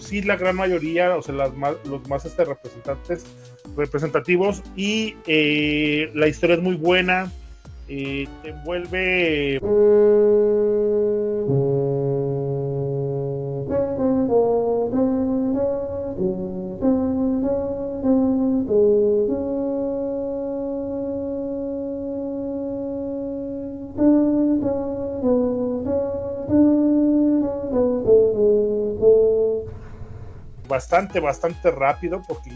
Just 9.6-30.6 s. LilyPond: \new Staff \with { instrumentName = "tuba" } { \time 4/4 \tempo 4 = 96 gis2. cis4~ | cis2~ cis8 cis'8 c'8 ais8~ | ais8 c'4 cis'4 fis4 c'8~ | c'8 cis'4 c'4 gis4 cis'8~ |
cis'1~ | cis'2. d'4 | cis'4 b4 cis'4 d'4~ | d'8 cis'8 b8 a8 gis4 a4 | }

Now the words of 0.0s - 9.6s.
sí la gran mayoría, o sea, las más, los más este, representantes, representativos. Y eh, la historia es muy buena. eh, te envuelve